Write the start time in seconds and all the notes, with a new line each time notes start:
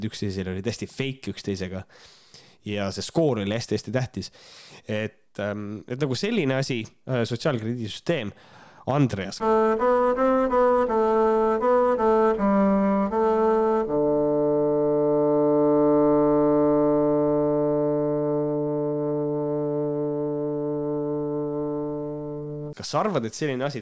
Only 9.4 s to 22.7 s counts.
9.40 A3
9.78 B3
10.15 C4
10.49 B3
10.87 A3
11.59 B3
11.97 A3
12.38 G3
13.10 A3
13.87 D3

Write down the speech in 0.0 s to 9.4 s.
üksteisele, olid hästi fake üksteisega. ja see skoor oli hästi-hästi tähtis. et, ähm, et nagu selline asi, äh, sotsiaalkrediidisüsteem Andreas,